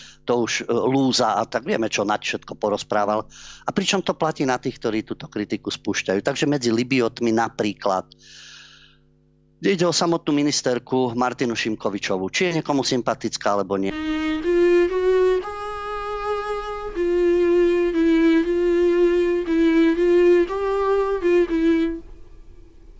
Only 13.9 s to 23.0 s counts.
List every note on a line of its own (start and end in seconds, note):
13.90 14.40 D#4
14.44 14.89 F4
14.89 15.39 F#4
15.42 16.94 G#4
16.95 17.94 F4
17.94 18.44 E4
18.44 19.45 F4
19.46 19.96 E4
19.96 20.46 F4
20.48 21.21 G4
21.21 21.47 F4
21.49 21.99 E4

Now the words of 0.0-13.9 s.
To už e, lúza a tak vieme, čo nad všetko porozprával. A pričom to platí na tých, ktorí túto kritiku spúšťajú. Takže medzi Libiotmi napríklad Ide o samotnú ministerku Martinu Šimkovičovú. Či je niekomu sympatická alebo nie.